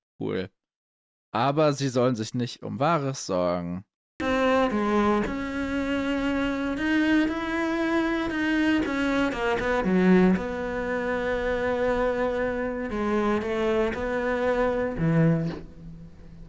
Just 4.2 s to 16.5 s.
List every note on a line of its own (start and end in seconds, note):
4.20 4.71 C4
4.71 5.22 G#3
5.26 6.77 C#4
6.77 7.28 D#4
7.28 8.30 E4
8.30 8.81 D#4
8.85 9.32 C#4
9.32 9.58 A#3
9.59 9.84 B3
9.84 10.35 F#3
10.36 12.90 B3
12.90 13.41 G#3
13.41 13.92 A3
13.93 14.96 B3
14.98 15.49 E3